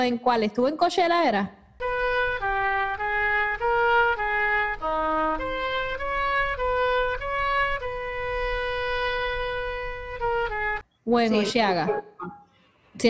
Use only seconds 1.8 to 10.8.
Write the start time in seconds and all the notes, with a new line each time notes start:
1.80 B4
2.40 G4
2.98 G#4
3.60 A#4
4.16 G#4
4.81 D#4
5.38 C5
5.98 C#5
6.57 B4
7.19 C#5
7.81 B4
10.20 A#4
10.49 G#4